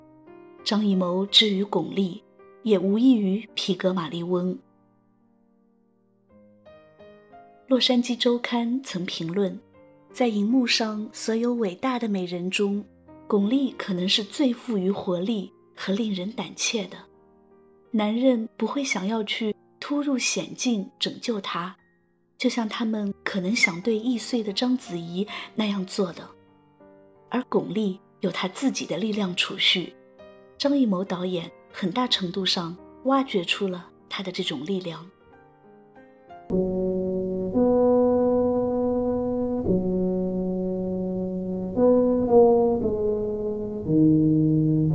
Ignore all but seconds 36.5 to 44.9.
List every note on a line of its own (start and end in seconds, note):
36.50 37.53 F#3
37.53 39.64 B3
39.67 41.75 F#3
41.75 42.27 B3
42.27 42.80 A#3
42.82 43.85 G#3
43.85 44.90 D#3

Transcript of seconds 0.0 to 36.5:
张艺谋之于巩俐，也无异于皮格马利翁。洛杉矶周刊曾评论，在荧幕上所有伟大的美人中，巩俐可能是最富于活力和令人胆怯的。男人不会想要去突入险境拯救她。就像他们可能想对易碎的章子怡那样做的，而巩俐有她自己的力量储蓄，张艺谋导演很大程度上挖掘出了她的这种力量。